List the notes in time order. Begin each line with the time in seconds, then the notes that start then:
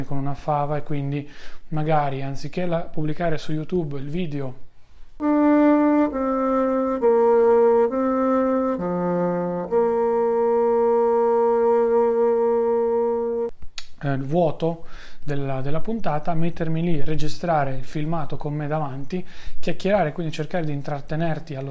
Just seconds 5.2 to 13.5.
5.20 D4
6.11 C4
7.00 A#3
7.89 C4
8.78 F3
9.69 A#3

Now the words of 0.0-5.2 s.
con una fava e quindi magari anziché la, pubblicare su YouTube il video